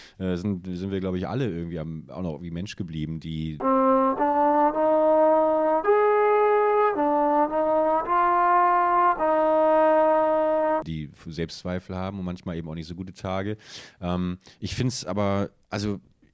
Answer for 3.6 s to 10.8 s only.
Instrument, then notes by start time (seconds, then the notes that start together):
trombone
3.60 C4
4.18 D4
4.73 D#4
5.84 G#4
6.94 D4
7.49 D#4
8.04 F4
9.18 D#4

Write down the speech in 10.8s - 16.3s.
die Selbstzweifel haben und manchmal eben auch nicht so gute Tage. Ähm, ich finde es aber, also